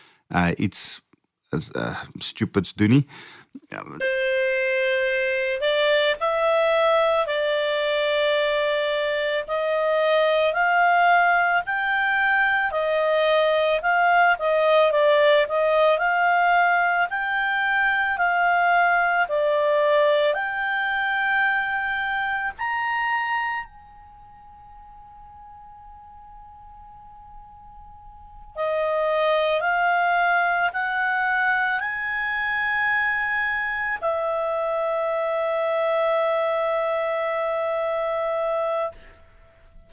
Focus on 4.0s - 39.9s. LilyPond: \new Staff \with { instrumentName = "clarinet" } { \time 4/4 \tempo 4 = 55 c''4. d''8 e''4 d''4~ | d''4 dis''4 f''4 g''4 | dis''4 f''8 dis''8 d''8 dis''8 f''4 | g''4 f''4 d''4 g''4~ |
g''4 ais''4 gis''2~ | gis''2~ gis''8 dis''4 f''8~ | f''8 fis''4 gis''2 e''8~ | e''1 | }